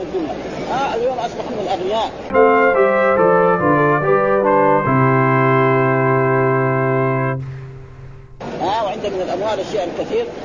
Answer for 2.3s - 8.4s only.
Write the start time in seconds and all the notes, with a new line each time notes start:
2.30 A3 C4 C5 F5
2.73 G3 G4 E5
3.16 F3 A4 D5
3.59 D3 F4 B4
3.76 A4
4.00 G3 G4 B4
4.41 D4 C5
4.84 C3 E4 G4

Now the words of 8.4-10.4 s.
آه وعندهم من الأموال الشيء الكثير.